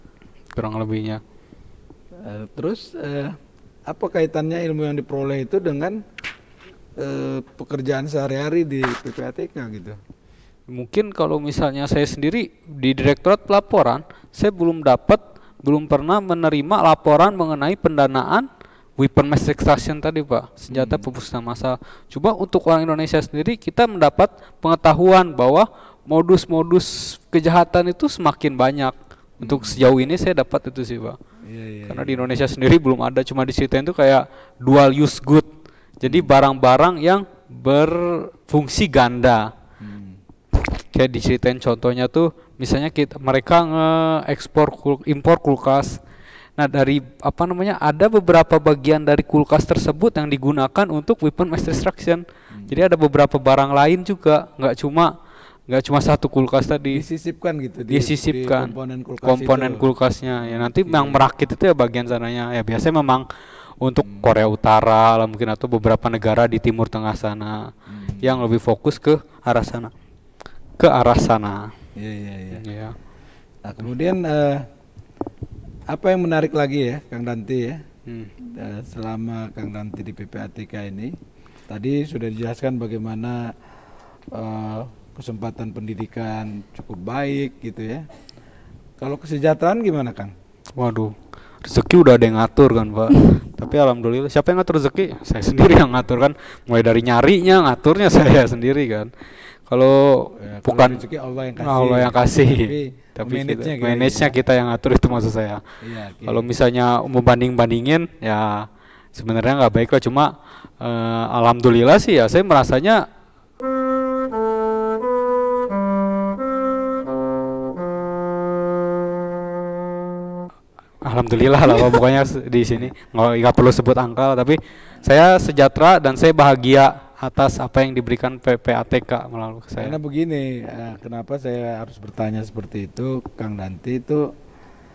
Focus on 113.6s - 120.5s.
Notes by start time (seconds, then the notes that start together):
113.60 C4
114.30 A3
114.99 B3
115.68 G3
116.36 C4
117.04 C3
117.75 F3